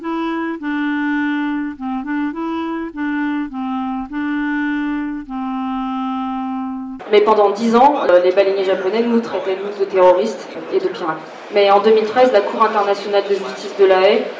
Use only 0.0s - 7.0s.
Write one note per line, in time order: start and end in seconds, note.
0.00 0.58 E4
0.59 1.76 D4
1.76 2.04 C4
2.04 2.32 D4
2.32 2.90 E4
2.93 3.49 D4
3.49 4.07 C4
4.09 5.25 D4
5.26 7.00 C4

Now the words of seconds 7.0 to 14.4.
Mais pendant dix ans, les baleiniers japonais nous traitaient nous de terroristes et de pirates. Mais en 2013, la Cour internationale de justice de la Haye